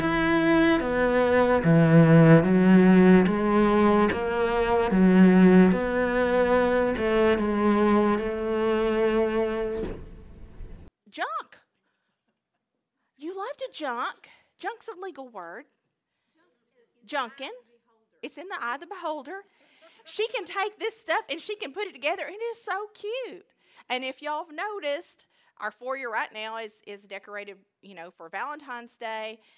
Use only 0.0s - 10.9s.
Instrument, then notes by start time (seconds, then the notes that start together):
cello
0.00 E4
0.80 B3
1.63 E3
2.43 F#3
3.27 G#3
4.11 A#3
4.91 F#3
5.71 B3
6.97 A3
7.37 G#3
8.18 A3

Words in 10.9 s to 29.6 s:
junk. You love to junk. Junk's a legal word. Junkin. It's in the eye of the beholder she can take this stuff and she can put it together, and it is so cute. And if y'all have noticed, our foyer right now is is decorated, you know, for Valentine's Day,